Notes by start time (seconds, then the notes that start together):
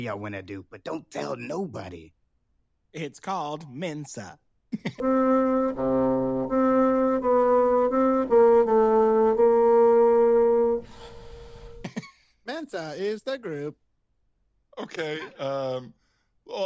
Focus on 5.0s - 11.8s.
5.00 C4
5.75 C3
6.48 C4
7.20 B3
7.89 C4
8.29 A#3
8.65 A3
9.35 A#3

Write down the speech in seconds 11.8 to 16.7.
Mensa is the group. Okay. Um, well,